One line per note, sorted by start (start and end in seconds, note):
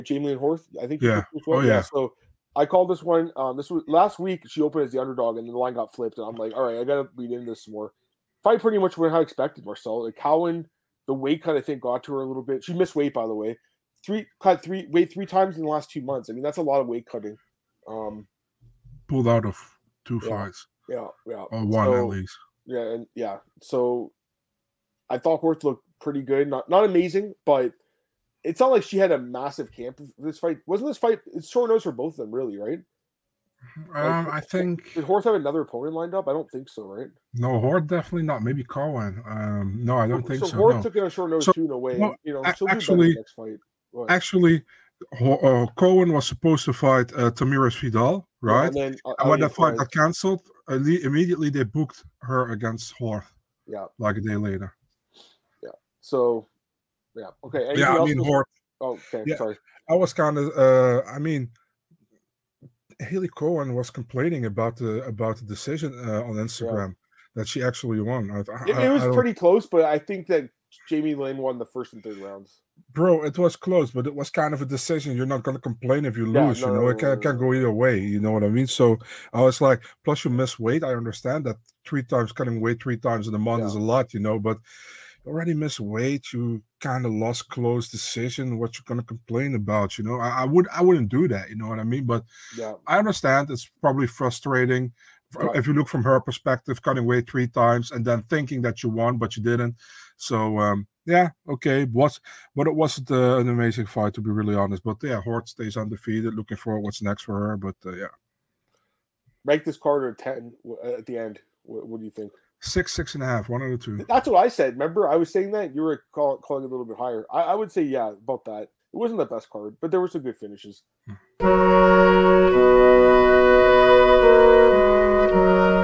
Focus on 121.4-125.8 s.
121.40 122.51 F#3
121.40 125.84 F#4
121.40 122.51 A#4
121.40 122.52 C#5
122.51 123.62 B2
122.51 125.28 B4
122.51 125.84 D#5
123.63 124.18 B3
124.21 124.71 A#3
124.71 125.27 G#3
125.30 125.84 F#3
125.30 125.84 A#4